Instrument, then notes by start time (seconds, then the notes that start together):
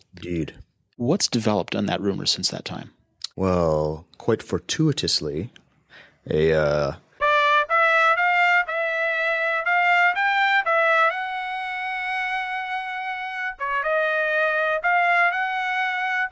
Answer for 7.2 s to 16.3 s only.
trumpet
7.20 D5
7.69 E5
8.16 F5
8.67 E5
9.65 F5
10.15 G5
10.65 E5
11.10 F#5
13.58 C#5
13.83 D#5
14.83 F5
15.31 F#5